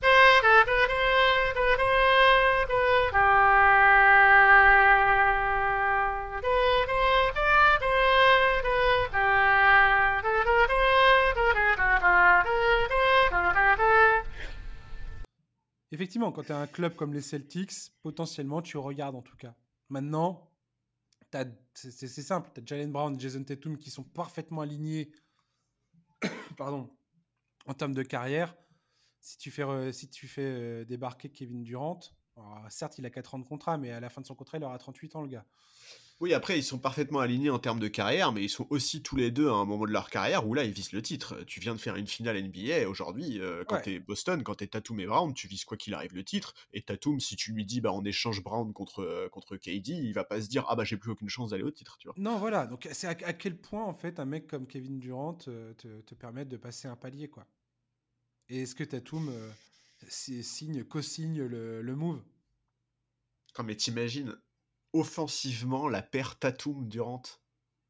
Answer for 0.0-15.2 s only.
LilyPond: \new Staff \with { instrumentName = "oboe" } { \time 4/4 \tempo 4 = 135 c''4 a'8 b'8 c''4. b'8 | c''2 b'4 g'4~ | g'1~ | g'2~ g'8 b'4 c''8~ |
c''8 d''4 c''2 b'8~ | b'8 g'2~ g'8 a'8 ais'8 | c''4. ais'8 gis'8 fis'8 f'4 | ais'4 c''4 f'8 g'8 a'4 | }